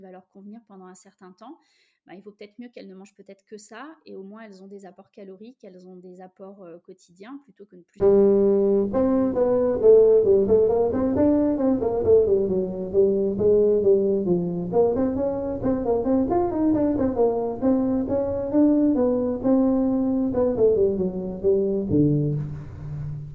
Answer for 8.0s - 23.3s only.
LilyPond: \new Staff \with { instrumentName = "tuba" } { \time 4/4 \tempo 4 = 134 g2 c'4 b4 | a4 g8 a8 ais8 c'8 d'4 | c'8 ais8 a8 g8 fis4 g4 | gis4 g4 f4 ais8 c'8 |
cis'4 c'8 ais8 c'8 f'8 dis'8 d'8 | c'8 ais4 c'4 cis'4 d'8~ | d'8 b4 c'2 b8 | a8 g8 fis4 g4 d4 | }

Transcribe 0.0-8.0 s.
va leur convenir pendant un certain temps. Bah, il vaut peut-être mieux qu'elles ne mangent peut-être que ça, et au moins elles ont des apports caloriques, elles ont des apports euh, quotidiens, plutôt que de ne plus